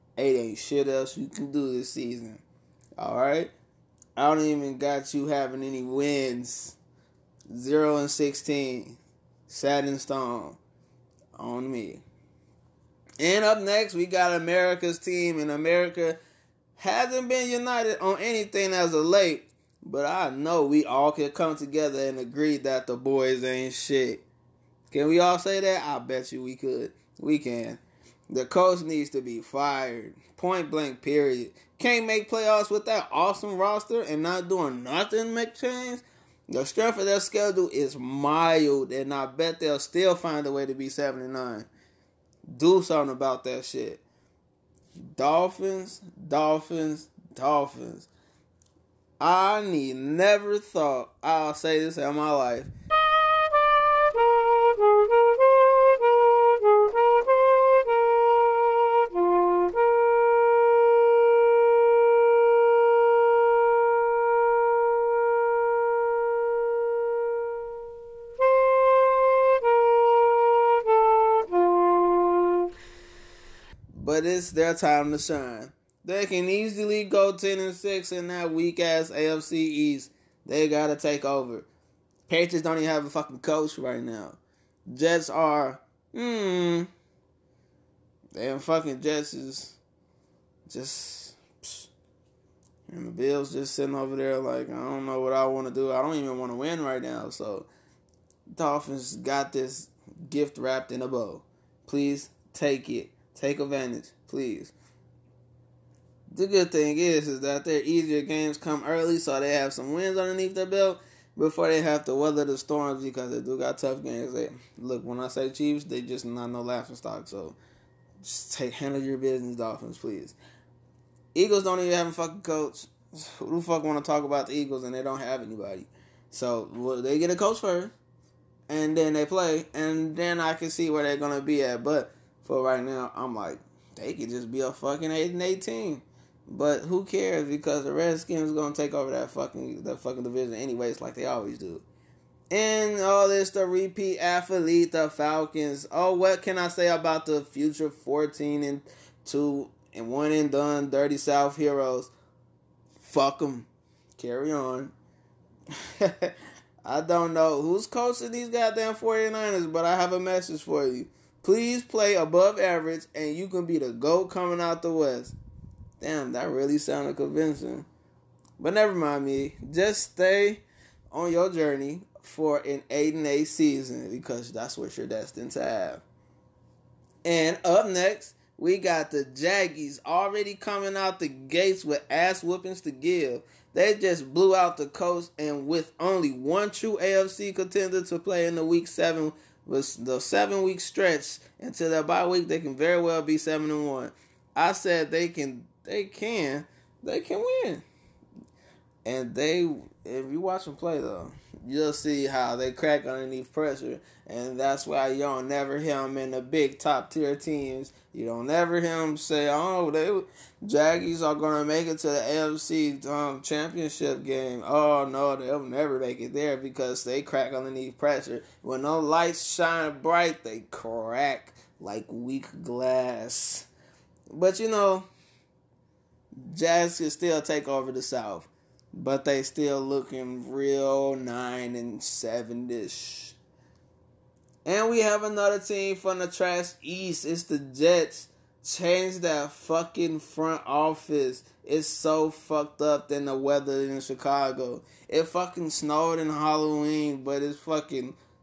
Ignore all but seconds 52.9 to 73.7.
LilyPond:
\new Staff \with { instrumentName = "saxophone" } { \time 4/4 \tempo 4 = 97 dis''4 d''4 ais'4 gis'8 ais'8 | c''4 ais'4 gis'8 ais'8 c''4 | ais'2 f'4 ais'4~ | ais'1~ |
ais'1~ | ais'1~ | ais'4 c''2 ais'4~ | ais'4 a'4 f'2 | }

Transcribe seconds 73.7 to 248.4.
but it's their time to shine. They can easily go 10 and 6 in that weak ass AFC East. They gotta take over. Patriots don't even have a fucking coach right now. Jets are, hmm. Damn fucking Jets is just. And the Bills just sitting over there like, I don't know what I want to do. I don't even want to win right now. So, Dolphins got this gift wrapped in a bow. Please take it. Take advantage. Please. The good thing is, is that their easier games come early, so they have some wins underneath their belt before they have to weather the storms because they do got tough games. They, look, when I say Chiefs, they just not no laughing stock. So just take handle your business, Dolphins, please. Eagles don't even have a fucking coach. Who the fuck want to talk about the Eagles and they don't have anybody? So well, they get a coach first, and then they play, and then I can see where they're gonna be at. But for right now, I'm like, they could just be a fucking eight and eighteen. But who cares? Because the Redskins gonna take over that fucking that fucking division anyways, like they always do. And all this the repeat athlete, the Falcons. Oh, what can I say about the future 14 and 2 and 1 and done Dirty South Heroes? Fuck them. Carry on. I don't know who's coaching these goddamn 49ers, but I have a message for you. Please play above average and you can be the GOAT coming out the West. Damn, that really sounded convincing. But never mind me. Just stay on your journey for an 8 and 8 season because that's what you're destined to have. And up next, we got the Jaggies already coming out the gates with ass whoopings to give. They just blew out the coast, and with only one true AFC contender to play in the week seven, was the seven week stretch until their bye week, they can very well be seven and one. I said they can, they can, they can win. And they, if you watch them play though, you'll see how they crack underneath pressure, and that's why you don't never hear them in the big top tier teams. You don't never hear them say, "Oh, they Jaggies are gonna make it to the AFC um, championship game." Oh no, they'll never make it there because they crack underneath pressure. When no lights shine bright, they crack like weak glass. But you know, Jags can still take over the South but they still looking real nine and seven ish. And we have another team from the trash east. It's the Jets. Change that fucking front office. It's so fucked up than the weather in Chicago. It fucking snowed in Halloween, but it's fucking